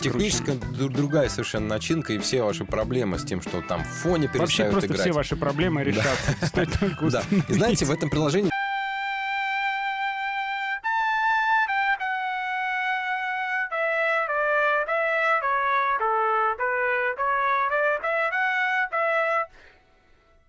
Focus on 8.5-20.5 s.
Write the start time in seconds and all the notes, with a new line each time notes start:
8.50 G5
10.83 A5
11.68 G5
11.99 F#5
13.70 E5
14.27 D5
14.87 E5
15.41 C#5
15.99 A4
16.58 B4
17.17 C#5
17.69 D5
18.02 E5
18.31 F#5
18.91 E5